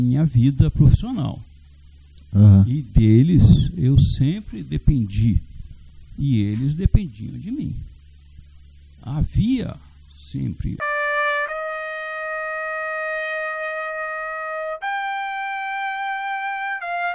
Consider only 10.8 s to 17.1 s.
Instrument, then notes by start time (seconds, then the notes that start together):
trumpet
10.80 D5
11.47 D#5
14.81 G5
16.80 F5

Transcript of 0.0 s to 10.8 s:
minha vida profissional. Aham. E deles eu sempre dependi. E eles dependiam de mim. Havia sempre